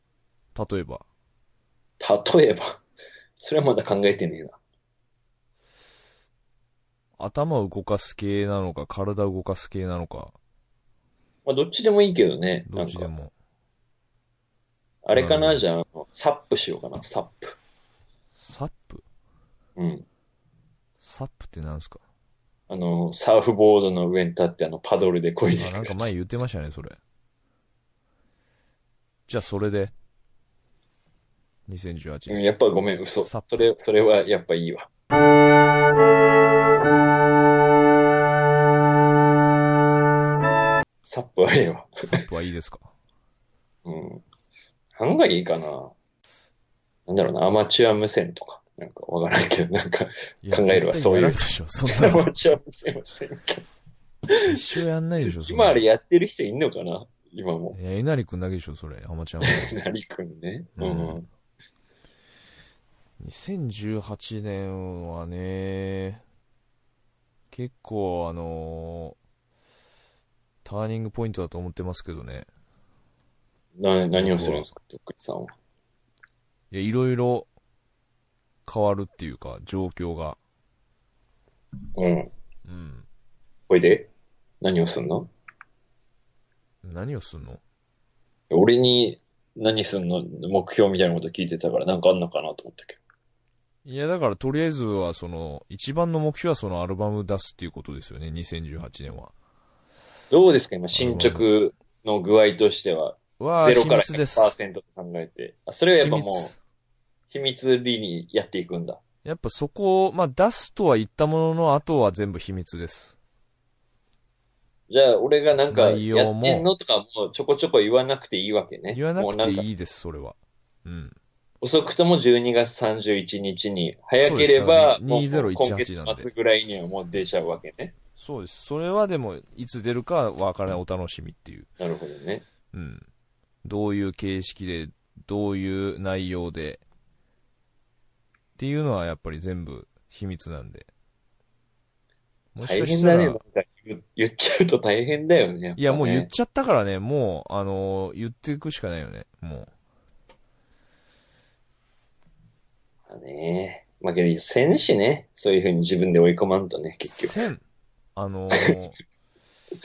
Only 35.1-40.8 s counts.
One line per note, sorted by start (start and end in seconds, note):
35.10 35.95 D3
35.10 35.94 D4
35.10 40.83 A4
35.10 35.96 F#5
35.94 36.80 A3
35.94 36.79 C#4
35.94 36.82 E5
36.81 40.40 D3
36.81 40.40 D4
36.81 40.42 F#5
40.40 40.83 C#4
40.40 40.82 E4
40.40 40.83 A5